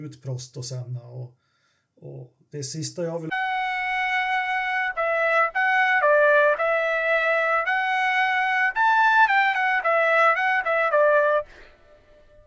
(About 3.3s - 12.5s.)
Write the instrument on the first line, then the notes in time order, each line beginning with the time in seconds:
trumpet
3.30 F#5
4.95 E5
5.54 F#5
6.01 D5
6.58 E5
7.65 F#5
8.74 A5
9.28 G5
9.54 F#5
9.83 E5
10.35 F#5
10.64 E5
10.91 D5